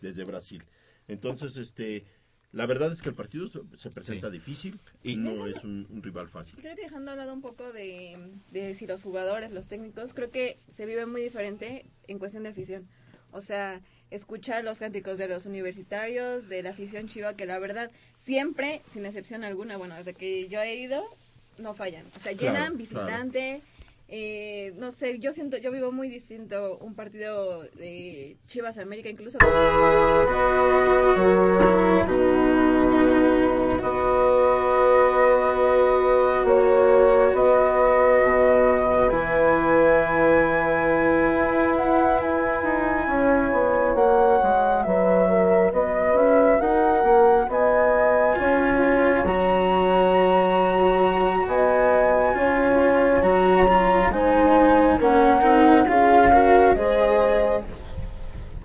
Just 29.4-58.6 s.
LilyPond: <<
  \new Staff \with { instrumentName = "flute" } { \time 4/4 \tempo 4 = 68 e''4 dis''4 cis''4 b'4~ | b'4 dis''2. | cis''4 dis''2 gis''4~ | gis''2 fis''8 gis''4.~ |
gis''8 fis''4 e''4 dis''8 e''8 fis''8~ | fis''8 gis''2 ais''4.~ | ais''4 gis''2 ais''4 | gis''4 fis''4 f''4 dis''4 | }
  \new Staff \with { instrumentName = "horn" } { \time 4/4 b'2 ais'4 fis'4~ | fis'4 b'2. | cis''4 b'2.~ | b'2.~ b'8 cis''8~ |
cis''4. b'8 ais'8 b'4 ais'8~ | ais'8 dis''4 cis''2~ cis''8~ | cis''4 dis''4 cis''2 | c''4 ais'4 gis'8 ais'8 c''4 | }
  \new Staff \with { instrumentName = "cello" } { \time 4/4 gis'4 fis'4. e'8 dis'4~ | dis'4 fis'2.~ | fis'2. e'4~ | e'1~ |
e'8 fis'2.~ fis'8~ | fis'4. f'4 fis'4.~ | fis'2 f'4 fis'8 f'8 | dis'4 cis'8 dis'8 f'8 fis'8 gis'4 | }
  \new Staff \with { instrumentName = "bassoon" } { \time 4/4 e4 b4 fis4 b,4~ | b,4 b2. | ais4 b4 b,4 e4~ | e4. e'4. dis'8 cis'8 |
b8 ais8 gis8 fis4 b8 cis'8 dis'8 | ais8 b4 cis'4 fis4.~ | fis4 b4 cis'4 fis4 | gis4 ais8 c'8 cis'4 gis4 | }
>>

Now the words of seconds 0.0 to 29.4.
desde Brasil. Entonces, este, la verdad es que el partido se, se presenta Sí. difícil Y- no es un, un rival fácil. Creo que dejando al lado un poco de, de si los jugadores, los técnicos, creo que se vive muy diferente en cuestión de afición. O sea, escuchar los cánticos de los universitarios, de la afición chiva, que la verdad siempre, sin excepción alguna, bueno, desde que yo he ido, no fallan. O sea, Claro, llenan visitante. Eh, no sé, yo siento, yo vivo muy distinto un partido de Chivas América, incluso